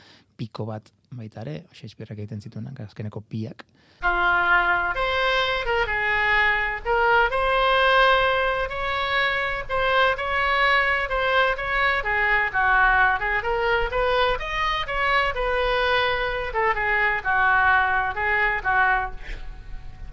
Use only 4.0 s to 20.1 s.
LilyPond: \new Staff \with { instrumentName = "oboe" } { \time 4/4 \tempo 4 = 127 f'2 c''4. ais'8 | gis'2 ais'4 c''4~ | c''2 cis''2 | c''4 cis''2 c''4 |
cis''4 gis'4 fis'4. gis'8 | ais'4 b'4 dis''4 cis''4 | b'2~ b'8 a'8 gis'4 | fis'2 gis'4 fis'4 | }